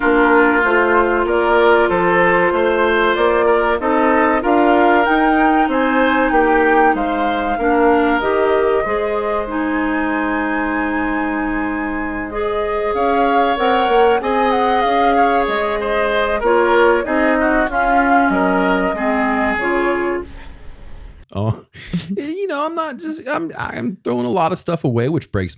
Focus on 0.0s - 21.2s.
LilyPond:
<<
  \new Staff \with { instrumentName = "flute" } { \time 4/4 \tempo 4 = 95 ais'4 c''4 d''4 c''4~ | c''4 d''4 dis''4 f''4 | g''4 gis''4 g''4 f''4~ | f''4 dis''2 gis''4~ |
gis''2.~ gis''8 dis''8~ | dis''8 f''4 fis''4 gis''8 fis''8 f''8~ | f''8 dis''4. cis''4 dis''4 | f''4 dis''2 cis''4 | }
  \new Staff \with { instrumentName = "oboe" } { \time 4/4 f'2 ais'4 a'4 | c''4. ais'8 a'4 ais'4~ | ais'4 c''4 g'4 c''4 | ais'2 c''2~ |
c''1~ | c''8 cis''2 dis''4. | cis''4 c''4 ais'4 gis'8 fis'8 | f'4 ais'4 gis'2 | }
  \new Staff \with { instrumentName = "clarinet" } { \time 4/4 d'4 f'2.~ | f'2 dis'4 f'4 | dis'1 | d'4 g'4 gis'4 dis'4~ |
dis'2.~ dis'8 gis'8~ | gis'4. ais'4 gis'4.~ | gis'2 f'4 dis'4 | cis'2 c'4 f'4 | }
  \new Staff \with { instrumentName = "bassoon" } { \time 4/4 ais4 a4 ais4 f4 | a4 ais4 c'4 d'4 | dis'4 c'4 ais4 gis4 | ais4 dis4 gis2~ |
gis1~ | gis8 cis'4 c'8 ais8 c'4 cis'8~ | cis'8 gis4. ais4 c'4 | cis'4 fis4 gis4 cis4 | }
>>